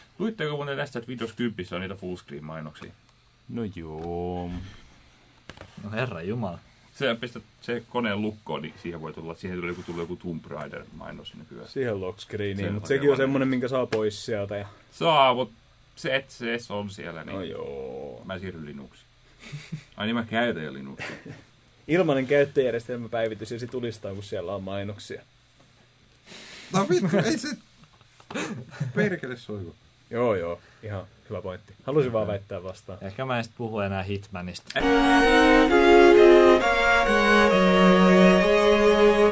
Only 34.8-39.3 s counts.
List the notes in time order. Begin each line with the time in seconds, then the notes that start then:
34.80 A#3 C#4 A#4 F#5
35.24 C4 D#4
35.68 C#4 F4 G#4 F5
36.16 C4 D#5
36.59 A#3 A#4 C#5 F5
37.05 G#3 F#5
37.49 F#3 D#5
38.41 G#3 G#4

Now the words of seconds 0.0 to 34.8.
Luitteko muuten tästä, että Windows 10 on niitä fullscreen mainoksia? No joo. No herra jumala. Se pistät se koneen lukkoon, niin siihen voi tulla, siihen tulee joku, tulee joku Tomb Raider mainos nykyään. Siihen lock Se mutta sekin on semmonen, minkä saa pois sieltä. Ja... Saa, mutta se, että se on siellä, niin No joo. mä siirryn Linuxiin. Ai niin mä käytän jo Linuxia. Ilmainen käyttöjärjestelmäpäivitys ja sit tulistaa, kun siellä on mainoksia. No vittu, ei se... Perkele soiku. Joo, joo. Ihan hyvä pointti. Halusin vaan väittää vastaan. Ehkä mä en sit puhu enää Hitmanista.